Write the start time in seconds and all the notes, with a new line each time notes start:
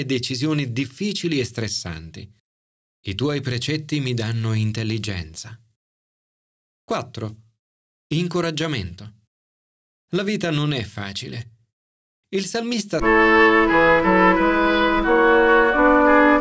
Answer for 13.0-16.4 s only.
13.00 A3 E4 A4 C#5
13.66 E3 G#4 B4
14.03 F#3 A4
14.35 G#3 B4
15.02 A#3 F#4 C#5
15.72 B3 D4 D5
16.05 G#4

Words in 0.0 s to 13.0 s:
e decisioni difficili e stressanti. I tuoi precetti mi danno intelligenza. 4. Incoraggiamento. La vita non è facile. Il salmista